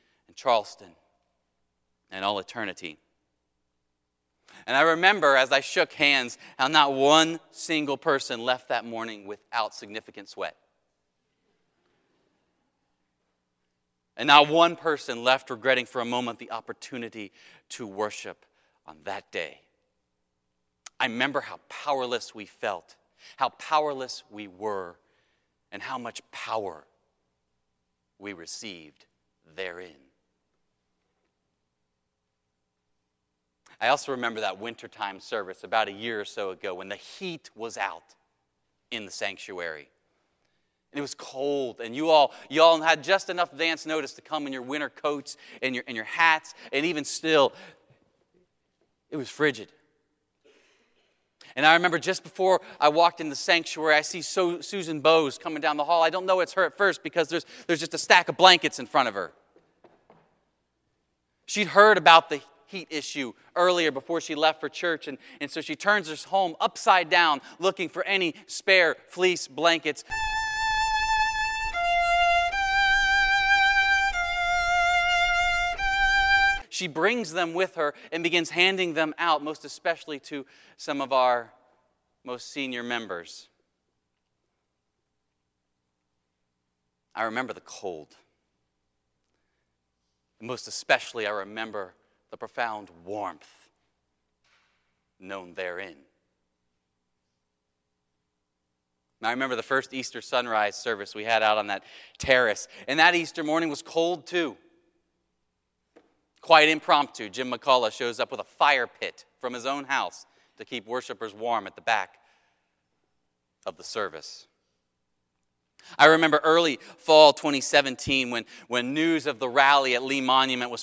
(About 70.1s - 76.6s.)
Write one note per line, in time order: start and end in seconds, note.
70.10 71.72 A5
71.73 72.51 F5
72.51 74.12 G5
74.12 75.75 F5
75.78 76.59 G5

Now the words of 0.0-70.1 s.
and Charleston and all eternity. And I remember as I shook hands how not one single person left that morning without significant sweat. And not one person left regretting for a moment the opportunity to worship on that day. I remember how powerless we felt, how powerless we were, and how much power we received therein. I also remember that wintertime service about a year or so ago when the heat was out in the sanctuary. And it was cold, and you all, you all had just enough advance notice to come in your winter coats and your, and your hats, and even still, it was frigid. And I remember just before I walked in the sanctuary, I see so, Susan Bowes coming down the hall. I don't know it's her at first because there's, there's just a stack of blankets in front of her. She'd heard about the heat issue earlier before she left for church. And, and so she turns her home upside down looking for any spare fleece blankets.